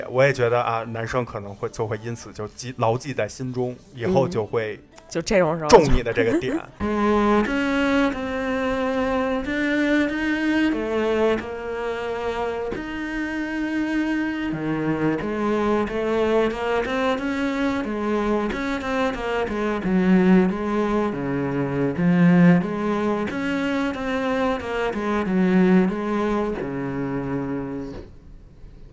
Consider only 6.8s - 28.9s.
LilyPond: \new Staff \with { instrumentName = "cello" } { \time 4/4 \tempo 4 = 91 gis4 cis'4 c'2 | d'4 dis'4 a4 ais4~ | ais4 dis'2~ dis'8. dis16~ | dis8. gis4 a4 ais8 c'8 cis'16~ |
cis'8. gis4 cis'8 c'8 ais8 gis8 fis16~ | fis8. gis4 cis4~ cis16 f4 | gis4 cis'4 c'4 ais8 gis8 | fis4 gis4 cis2 | }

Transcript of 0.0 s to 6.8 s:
我也觉得啊，男生可能会就会因此就记牢记在心中，以后嗯就会就这种时候中你的这个 点。